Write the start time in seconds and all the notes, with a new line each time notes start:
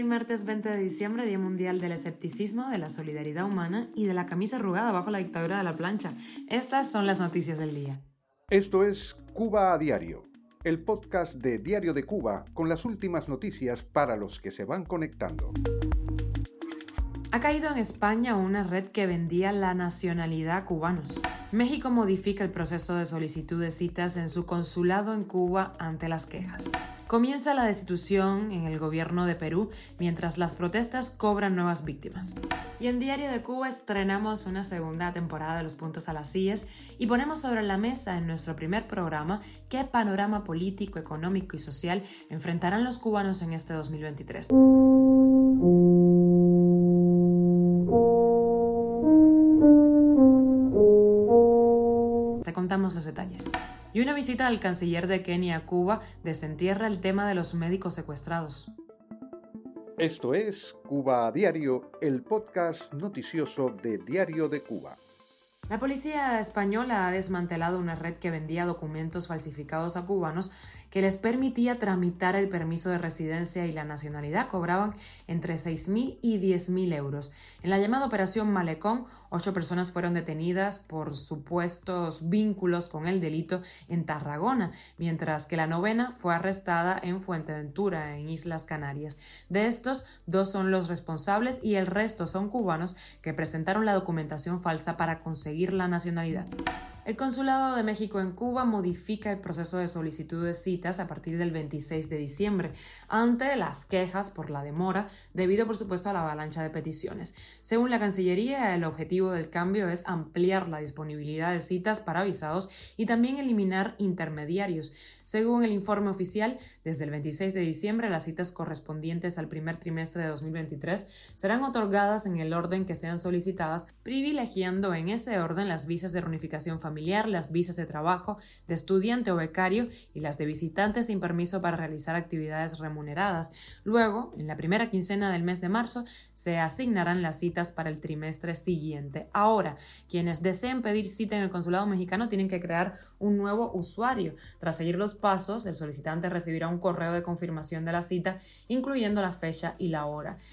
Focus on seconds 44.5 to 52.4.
44.50 C4
45.60 F3
47.90 A#3
49.02 D#4
49.60 D4
50.15 C4
50.74 G#3
51.27 A#3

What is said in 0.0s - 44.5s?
Martes 20 de diciembre, Día Mundial del Escepticismo, de la Solidaridad Humana y de la camisa arrugada bajo la dictadura de la plancha. Estas son las noticias del día. Esto es Cuba a Diario, el podcast de Diario de Cuba con las últimas noticias para los que se van conectando. Ha caído en España una red que vendía la nacionalidad a cubanos. México modifica el proceso de solicitud de citas en su consulado en Cuba ante las quejas. Comienza la destitución en el gobierno de Perú mientras las protestas cobran nuevas víctimas. Y en Diario de Cuba estrenamos una segunda temporada de Los Puntos a las Sillas y ponemos sobre la mesa en nuestro primer programa qué panorama político, económico y social enfrentarán los cubanos en este 2023.